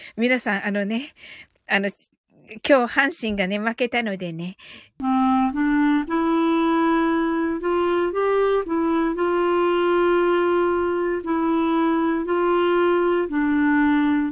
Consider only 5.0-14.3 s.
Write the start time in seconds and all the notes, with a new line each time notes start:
5.00 C4
5.52 D4
6.07 E4
7.60 F4
8.12 G4
8.65 E4
9.15 F4
11.24 E4
12.25 F4
13.29 D4